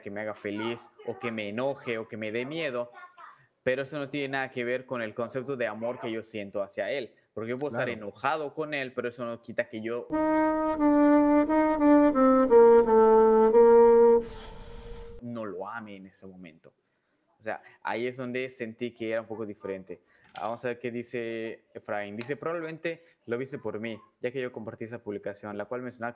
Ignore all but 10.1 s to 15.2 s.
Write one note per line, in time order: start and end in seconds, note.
10.10 10.78 D#4
10.78 11.46 D4
11.47 11.78 D#4
11.78 12.12 D4
12.13 12.47 C4
12.49 12.83 A#3
12.84 13.51 A3
13.51 14.19 A#3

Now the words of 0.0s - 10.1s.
que me haga feliz o que me enoje o que me dé miedo, pero eso no tiene nada que ver con el concepto de amor que yo siento hacia él, porque yo puedo estar enojado con él, pero eso no quita que yo